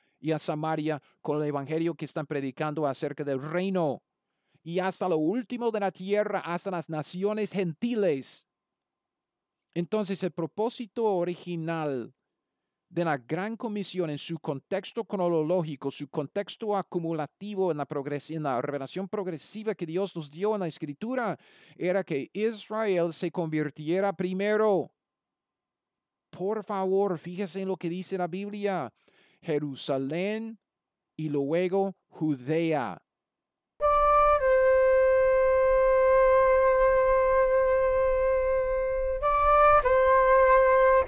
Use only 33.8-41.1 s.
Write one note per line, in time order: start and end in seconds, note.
33.80 34.40 D5
34.40 39.21 C5
39.21 39.81 D5
39.83 41.04 C5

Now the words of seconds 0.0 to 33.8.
y a Samaria con el evangelio que están predicando acerca del reino. Y hasta lo último de la tierra, hasta las naciones gentiles. Entonces, el propósito original de la gran comisión en su contexto cronológico, su contexto acumulativo en la, en la revelación progresiva que Dios nos dio en la escritura, era que Israel se convirtiera primero por favor, fíjese en lo que dice la Biblia. Jerusalén y luego Judea.